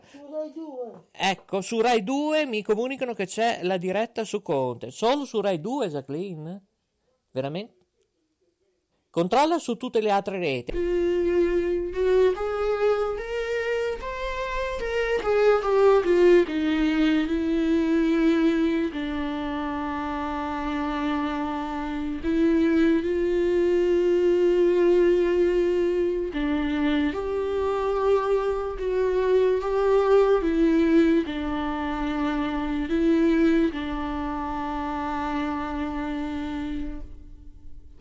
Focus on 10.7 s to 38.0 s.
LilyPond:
\new Staff \with { instrumentName = "viola" } { \time 4/4 \tempo 4 = 73 f'4. fis'8 gis'4 ais'4 | c''4 ais'8 gis'8 g'8 f'8 dis'4 | e'2 d'2~ | d'2 e'4 f'4~ |
f'2. d'4 | g'2 fis'4 g'4 | e'4 d'2 e'4 | d'1 | }